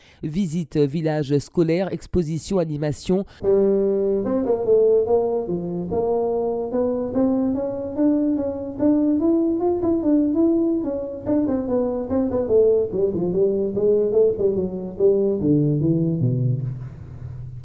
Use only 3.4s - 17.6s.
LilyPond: \new Staff \with { instrumentName = "tuba" } { \time 4/4 \tempo 4 = 145 g2 c'8 ais8 a4 | ais4 f4 ais2 | b4 c'4 cis'4 d'4 | cis'4 d'4 e'4 f'8 e'8 |
d'8. e'4~ e'16 cis'4 d'8 c'8 | b4 c'8 b8 a4 g8 f8 | g4 gis4 a8 g8 fis4 | g4 d4 e4 b,4 | }